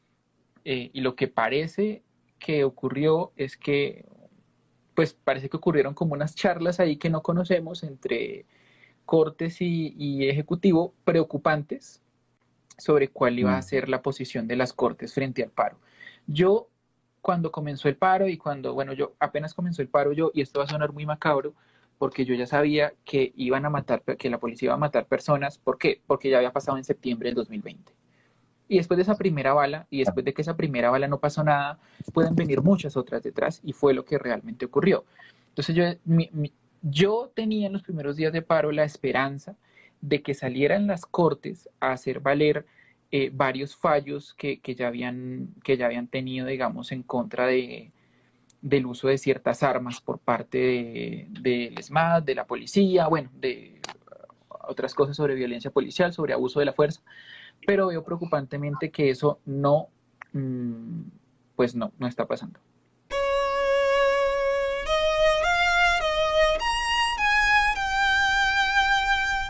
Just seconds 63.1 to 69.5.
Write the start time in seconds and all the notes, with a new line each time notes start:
63.11 C#5
64.86 D#5
65.43 F5
66.00 D#5
66.59 A#5
67.17 G#5
67.75 G5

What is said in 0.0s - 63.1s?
eh, y lo que parece que ocurrió es que, pues parece que ocurrieron como unas charlas ahí que no conocemos entre Cortes y, y Ejecutivo preocupantes, sobre cuál iba a mm. ser la posición de las Cortes frente al paro. Yo, cuando comenzó el paro y cuando, bueno, yo apenas comenzó el paro yo, y esto va a sonar muy macabro, porque yo ya sabía que iban a matar, que la policía iba a matar personas. ¿Por qué? Porque ya había pasado en septiembre del 2020. Y después de esa primera bala, y después de que esa primera bala no pasó nada, pueden venir muchas otras detrás, y fue lo que realmente ocurrió. Entonces yo, yo tenía en los primeros días de paro la esperanza de que salieran las cortes a hacer valer eh, varios fallos que, ya habían, que ya habían tenido, digamos, en contra de, del uso de ciertas armas por parte del de, de la policía, bueno, de otras cosas sobre violencia policial, sobre abuso de la fuerza, pero veo preocupantemente que eso no, mm, pues no, no está pasando.